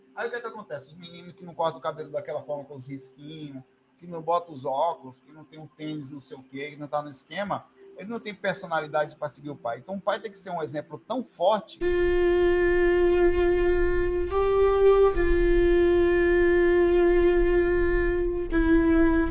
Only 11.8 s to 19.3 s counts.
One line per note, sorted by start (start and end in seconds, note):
11.81 14.30 F4
14.30 15.14 G4
15.14 18.48 F4
18.51 19.30 E4